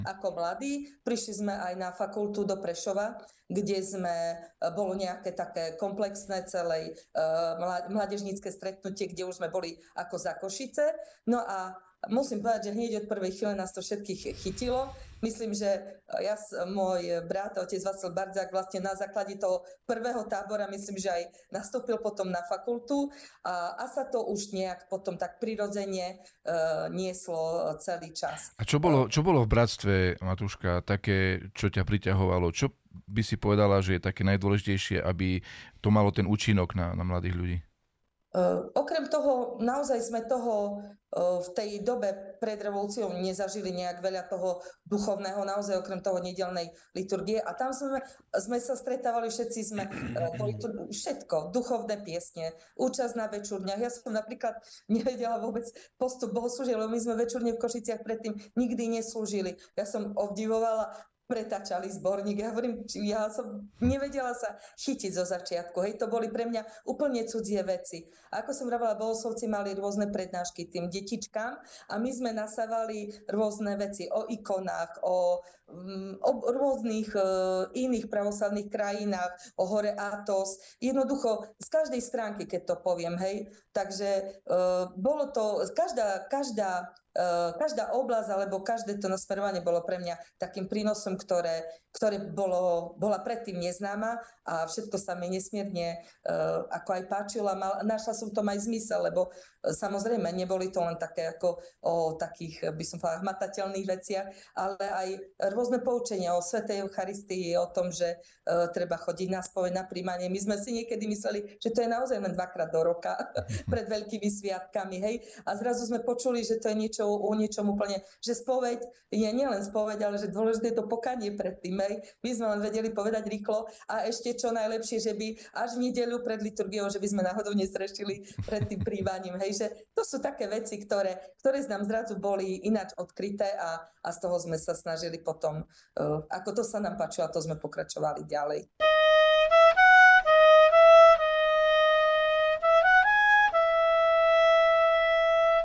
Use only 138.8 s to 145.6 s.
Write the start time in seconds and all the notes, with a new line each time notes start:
138.80 D#5
139.50 E5
139.75 F#5
140.24 D#5
140.70 E5
141.17 D#5
142.61 E5
142.83 F#5
143.03 G#5
143.52 E5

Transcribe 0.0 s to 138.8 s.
ako mladí. Prišli sme aj na fakultu do Prešova, kde sme, e, bolo nejaké také komplexné celej uh, mladežnícke stretnutie, kde už sme boli ako za Košice. No a musím povedať, že hneď od prvej chvíle nás to všetkých chytilo. Myslím, že ja, môj brat, otec Vacel Bardzák, vlastne na základe toho prvého tábora, myslím, že aj nastúpil potom na fakultu a, a sa to už nejak potom tak prirodzene uh, nieslo celý čas. A čo bolo, čo bolo v bratstve, Matúška, také, čo ťa priťahovalo? Čo by si povedala, že je také najdôležitejšie, aby to malo ten účinok na, na mladých ľudí? Uh, okrem toho, naozaj sme toho uh, v tej dobe pred revolúciou nezažili nejak veľa toho duchovného, naozaj okrem toho nedelnej liturgie. A tam sme, sme sa stretávali, všetci sme, to všetko, duchovné piesne, účasť na večurniach. Ja som napríklad nevedela vôbec postup bohoslúžieb, lebo my sme večurne v Košiciach predtým nikdy neslúžili. Ja som obdivovala pretáčali zborník. Ja hovorím, ja som nevedela sa chytiť zo začiatku. Hej, to boli pre mňa úplne cudzie veci. A ako som hovorila, bohoslovci mali rôzne prednášky tým detičkám a my sme nasávali rôzne veci o ikonách, o, mm, o rôznych uh, iných pravoslavných krajinách, o hore Atos. Jednoducho z každej stránky, keď to poviem, hej. Takže uh, bolo to, každá, každá každá oblasť alebo každé to nasmerovanie bolo pre mňa takým prínosom, ktoré, ktoré bolo, bola predtým neznáma a všetko sa mi nesmierne uh, ako aj páčilo a mal, našla som tom aj zmysel, lebo uh, samozrejme neboli to len také ako o takých, by som povedala, hmatateľných veciach, ale aj rôzne poučenia o Svetej Eucharistii, o tom, že uh, treba chodiť na spoveď, na príjmanie. My sme si niekedy mysleli, že to je naozaj len dvakrát do roka pred veľkými sviatkami, hej, a zrazu sme počuli, že to je niečo o niečom úplne, že spoveď je nielen spoveď, ale že dôležité je to pokanie predtým. Hej. My sme len vedeli povedať rýchlo a ešte čo najlepšie, že by až v nedeľu pred liturgiou, že by sme náhodou nesrešili pred tým prívaním. Hej, že to sú také veci, ktoré, ktoré nám zrazu boli ináč odkryté a, a z toho sme sa snažili potom, uh, ako to sa nám páčilo a to sme pokračovali ďalej.